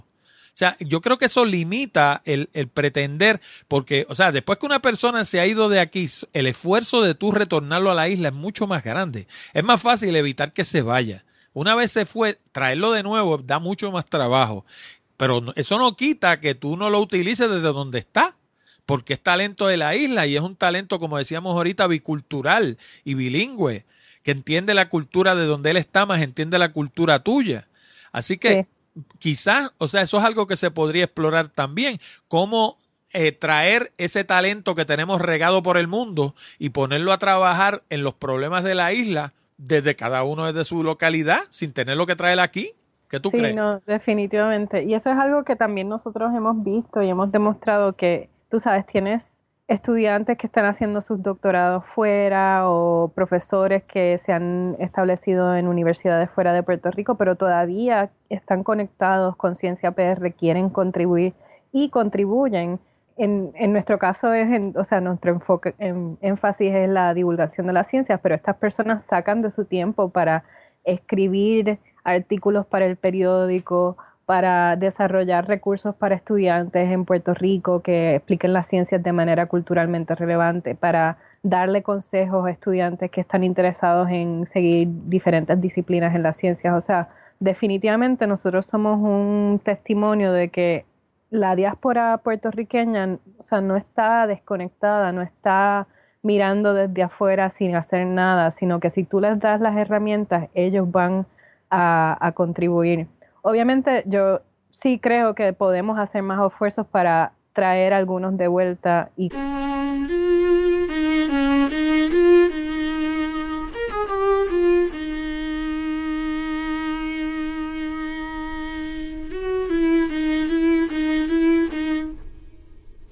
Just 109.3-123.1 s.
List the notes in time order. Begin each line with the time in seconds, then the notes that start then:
109.32 C#4
110.09 F4
110.89 D#4
111.29 C#4
111.71 D#4
112.11 F4
112.49 D#4
113.74 A#4
113.91 G#4
114.08 G4
114.49 F4
114.92 D#4
119.31 F#4
119.69 E4
120.09 D#4
120.49 E4
120.90 D#4
121.28 E4
121.71 D#4